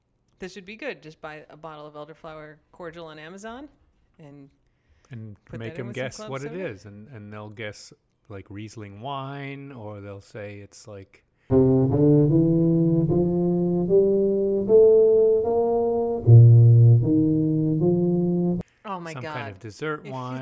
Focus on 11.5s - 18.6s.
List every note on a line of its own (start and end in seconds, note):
11.50 11.89 C3
11.91 12.29 D3
12.29 13.08 E3
13.09 13.88 F3
13.88 14.67 G3
14.67 15.44 A3
15.44 16.23 A#3
16.26 17.02 A#2
17.02 17.79 D#3
17.79 18.58 F3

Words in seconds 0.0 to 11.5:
this would be good. Just buy a bottle of elderflower cordial on Amazon and and make them guess what it soda? is, and and they'll guess like Riesling wine, or they'll say it's like